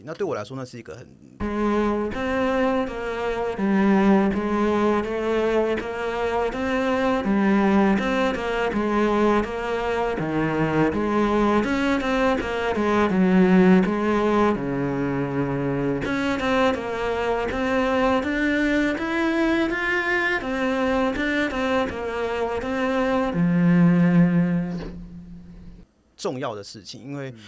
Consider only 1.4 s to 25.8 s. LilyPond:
\new Staff \with { instrumentName = "cello" } { \time 4/4 \tempo 4 = 82 gis4 c'4 ais4 g4 | gis4 a4 ais4 c'4 | g4 c'8 ais8 gis4 ais4 | dis4 gis4 cis'8 c'8 ais8 gis8 |
fis4 gis4 cis2 | cis'8 c'8 ais4 c'4 d'4 | e'4 f'4 c'4 d'8 c'8 | ais4 c'4 f2 | }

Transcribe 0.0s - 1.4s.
那对我来说，那是一个很